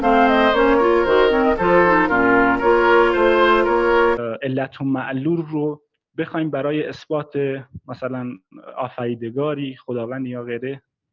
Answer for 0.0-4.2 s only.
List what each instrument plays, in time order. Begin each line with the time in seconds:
0.00 bassoon A3, clarinet C4, oboe C5, flute F5
0.28 flute D#5
0.53 bassoon A#3, clarinet C#4, flute C#5
0.77 clarinet F4, oboe A#4
1.04 bassoon D#3, clarinet F#4, flute C5
1.29 clarinet C4, flute C#5
1.43 flute D#5
1.56 bassoon F3, clarinet F4, oboe A4, flute C5
1.85 clarinet D#4
2.07 bassoon A#2, clarinet C#4, oboe F4, flute A#4
2.58 bassoon A#3, clarinet F4, oboe A#4, flute C#5
3.12 bassoon A3, flute C5, oboe C5
3.63 bassoon A#3, oboe A#4, flute C#5